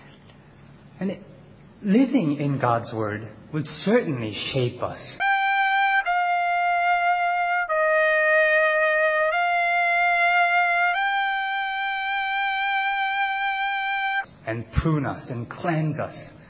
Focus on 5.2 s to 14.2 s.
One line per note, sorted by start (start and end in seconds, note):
5.20 6.02 G5
6.05 7.68 F5
7.68 9.31 D#5
9.31 10.93 F5
10.93 14.22 G5